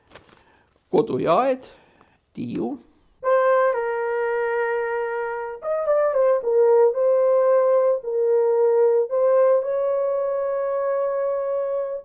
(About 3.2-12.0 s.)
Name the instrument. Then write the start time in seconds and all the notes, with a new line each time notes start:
horn
3.22 C5
3.73 A#4
5.62 D#5
5.87 D5
6.14 C5
6.43 A#4
6.94 C5
8.03 A#4
9.09 C5
9.62 C#5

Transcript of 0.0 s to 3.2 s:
kodujaed, Tiiu,